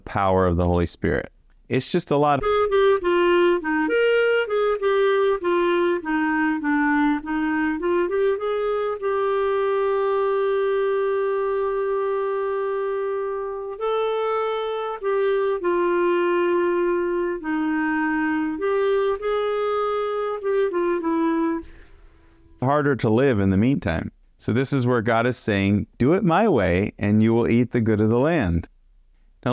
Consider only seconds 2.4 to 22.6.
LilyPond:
\new Staff \with { instrumentName = "clarinet" } { \time 4/4 \tempo 4 = 100 gis'8 g'8 f'4 dis'8 ais'4 gis'8 | g'4 f'4 dis'4 d'4 | dis'4 f'8 g'8 gis'4 g'4~ | g'1~ |
g'2. a'4~ | a'4 g'4 f'2~ | f'4 dis'2 g'4 | gis'2 g'8 f'8 e'4 | }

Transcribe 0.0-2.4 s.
power of the Holy Spirit. It's just a lot